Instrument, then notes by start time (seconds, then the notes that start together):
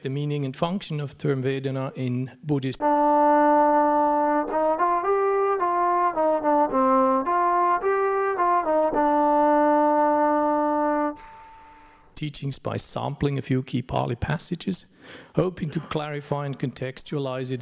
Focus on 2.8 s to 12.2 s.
trombone
2.80 D4
4.51 D#4
4.78 F4
5.03 G4
5.59 F4
6.14 D#4
6.42 D4
6.71 C4
7.25 F4
7.82 G4
8.37 F4
8.64 D#4
8.94 D4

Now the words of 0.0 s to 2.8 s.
the meaning and function of term Vedana in Buddhist